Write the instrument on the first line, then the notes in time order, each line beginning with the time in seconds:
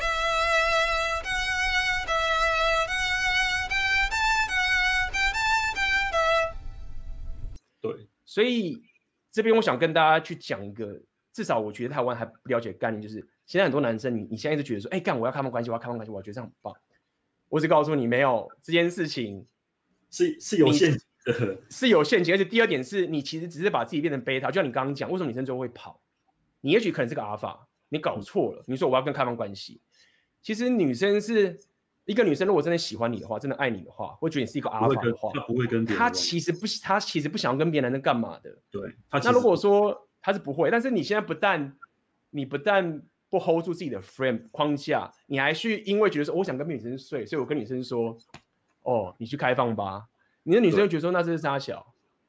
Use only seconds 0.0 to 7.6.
violin
0.00 E5
1.24 F#5
2.07 E5
2.87 F#5
3.69 G5
4.10 A5
4.48 F#5
5.13 G5
5.33 A5
5.75 G5
6.11 E5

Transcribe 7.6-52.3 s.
对，所以。这边我想跟大家去讲一个至少我觉得台湾还不了解概念，就是现在很多男生，你你现在一直觉得说，哎、欸，干我要开放关系，我要开放关系，我觉得这样很棒。我只告诉你，没有这件事情是是有陷阱的，是有陷阱。而且第二点是你其实只是把自己变成贝塔，就像你刚刚讲，为什么女生最后会跑？你也许可能是个阿尔法，你搞错了。你说我要跟开放关系，其实女生是一个女生，如果真的喜欢你的话，真的爱你的话，会觉得你是一个阿尔法的话，她不会跟别人，她其实不，她其实不想要跟别人干嘛的。对，那如果说她是不会，但是你现在不但 你不但不 hold 住自己的 frame 框架，你还去因为觉得说我想跟女生睡，所以我跟女生说，哦，你去开放吧。你的女生就觉得说那这是杀小，